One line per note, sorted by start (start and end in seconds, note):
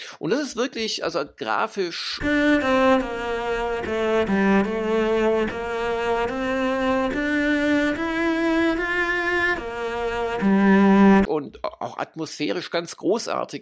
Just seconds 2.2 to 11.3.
2.22 2.61 D4
2.61 3.00 C4
3.00 3.83 A#3
3.86 4.27 A3
4.27 4.64 G3
4.64 5.47 A3
5.51 6.28 A#3
6.28 7.11 C4
7.13 7.95 D4
7.95 8.77 E4
8.77 9.57 F4
9.57 10.39 A#3
10.41 11.23 G3